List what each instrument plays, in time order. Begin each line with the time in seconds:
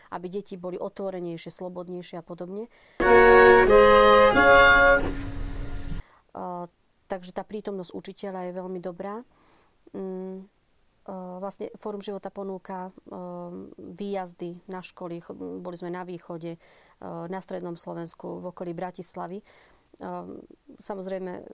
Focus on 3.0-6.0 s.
3.00 tuba A#3, cello F#4, saxophone A#4, oboe C#5
3.65 tuba G#3, cello G#4, saxophone C5, oboe D#5
4.32 tuba C#4, saxophone C#5, oboe F5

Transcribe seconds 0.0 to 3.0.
aby deti boli otvorenejšie, slobodnejšie a podobne.